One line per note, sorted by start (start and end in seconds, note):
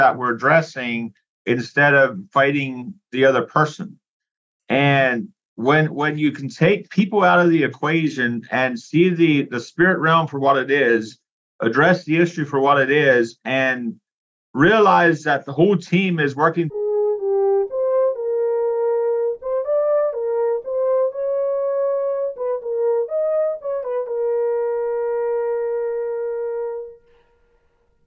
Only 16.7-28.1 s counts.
16.70 17.18 G#4
17.18 17.67 G4
17.69 18.15 C5
18.15 19.38 A#4
19.41 19.64 C5
19.64 20.13 D5
20.13 20.62 A#4
20.64 21.12 C5
21.12 22.35 C#5
22.36 22.61 B4
22.62 23.08 A#4
23.08 23.57 D#5
23.61 23.83 C#5
23.83 24.07 B4
24.07 27.02 A#4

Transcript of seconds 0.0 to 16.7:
that we're addressing instead of fighting the other person. And when when you can take people out of the equation and see the the spirit realm for what it is, address the issue for what it is, and realize that the whole team is working